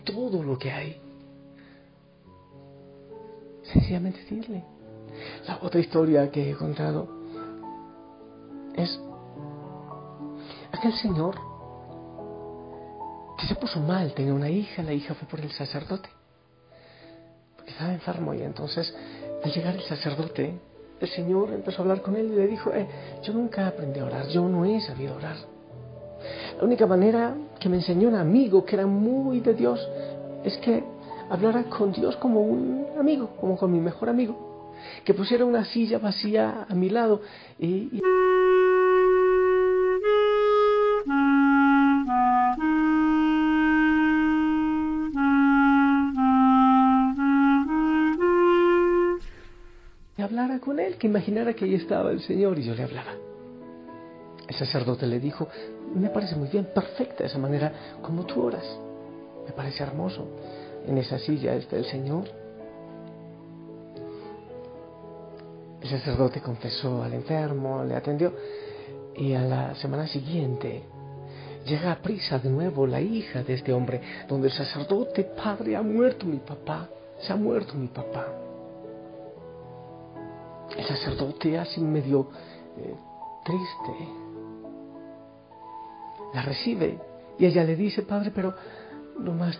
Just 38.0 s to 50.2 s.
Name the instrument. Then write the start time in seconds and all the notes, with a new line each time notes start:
clarinet
38.00 F#4
40.00 G#4
41.06 C#4
42.04 B3
42.56 D#4
45.11 C#4
46.12 C4
47.13 C#4
47.64 D#4
48.16 F4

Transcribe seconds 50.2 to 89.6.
hablara con él, que imaginara que ahí estaba el Señor y yo le hablaba. El sacerdote le dijo, me parece muy bien, perfecta esa manera como tú oras. Me parece hermoso. En esa silla está el Señor. El sacerdote confesó al enfermo, le atendió y a la semana siguiente llega a prisa de nuevo la hija de este hombre, donde el sacerdote, padre, ha muerto mi papá, se ha muerto mi papá. El sacerdote así medio eh, triste, la recibe y ella le dice, Padre, pero lo más